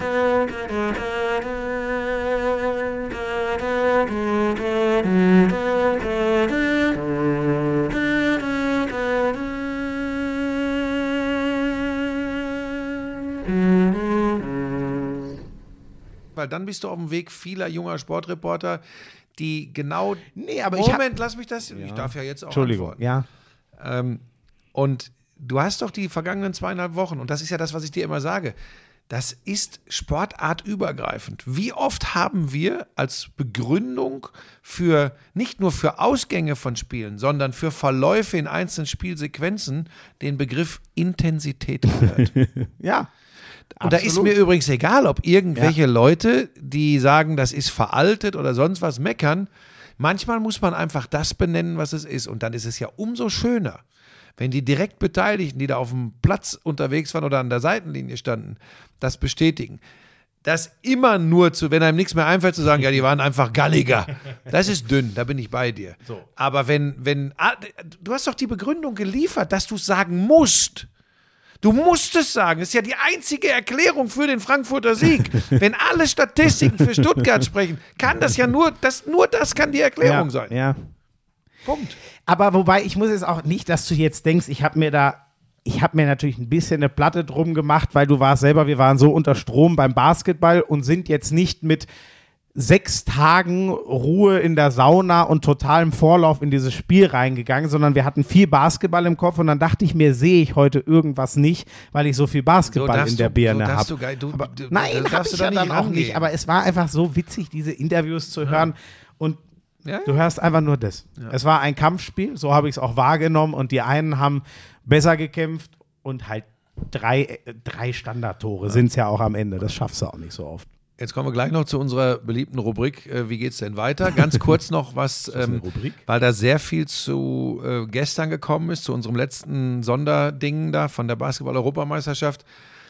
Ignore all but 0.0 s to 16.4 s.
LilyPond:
\new Staff \with { instrumentName = "cello" } { \time 4/4 \tempo 4 = 125 b4 ais8 gis8 ais4 b4~ | b2~ b8 ais4 b8~ | b8 gis4 a4 fis4 b8~ | b8 a4 d'4 d4.~ |
d8 d'4 cis'4 b4 cis'8~ | cis'1~ | cis'1 | fis4 gis4 cis2 | }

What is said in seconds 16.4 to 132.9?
weil dann bist du auf dem Weg vieler junger Sportreporter, die genau. Nee, aber ich hab- Moment, lass mich das. Ich darf ja jetzt auch Entschuldigung, antworten. ja. Ähm, und du hast doch die vergangenen zweieinhalb Wochen, und das ist ja das, was ich dir immer sage, das ist sportartübergreifend. Wie oft haben wir als Begründung für, nicht nur für Ausgänge von Spielen, sondern für Verläufe in einzelnen Spielsequenzen den Begriff Intensität gehört? Ja. Und da ist mir übrigens egal, ob irgendwelche Leute, die sagen, das ist veraltet oder sonst was meckern. Manchmal muss man einfach das benennen, was es ist. Und dann ist es ja umso schöner, wenn die direkt Beteiligten, die da auf dem Platz unterwegs waren oder an der Seitenlinie standen, das bestätigen. Das immer nur zu, wenn einem nichts mehr einfällt, zu sagen, ja, die waren einfach galliger. Das ist dünn, da bin ich bei dir. Aber wenn, wenn, ah, du hast doch die Begründung geliefert, dass du es sagen musst. Du musst es sagen. Das ist ja die einzige Erklärung für den Frankfurter Sieg. Wenn alle Statistiken für Stuttgart sprechen, kann das ja nur, das, nur das kann die Erklärung ja, sein. Ja. Punkt. Aber wobei, ich muss jetzt auch nicht, dass du jetzt denkst, ich habe mir da, ich habe mir natürlich ein bisschen eine Platte drum gemacht, weil du warst selber, wir waren so unter Strom beim Basketball und sind jetzt nicht mit sechs Tagen Ruhe in der Sauna und totalem Vorlauf in dieses Spiel reingegangen, sondern wir hatten viel Basketball im Kopf und dann dachte ich mir, sehe ich heute irgendwas nicht, weil ich so viel Basketball darfst in der Birne so habe. Nein, da habe ich du da ja dann auch nicht, aber es war einfach so witzig, diese Interviews zu hören und Ja, Du hörst einfach nur das. Es war ein Kampfspiel, so habe ich es auch wahrgenommen und die einen haben besser gekämpft und halt drei, äh, drei Standardtore sind es ja auch am Ende. Das schaffst du auch nicht so oft. Jetzt kommen wir gleich noch zu unserer beliebten Rubrik. Äh, wie geht's denn weiter? Ganz kurz noch was, ähm, weil da sehr viel zu äh, gestern gekommen ist, zu unserem letzten Sonderding da von der Basketball-Europameisterschaft.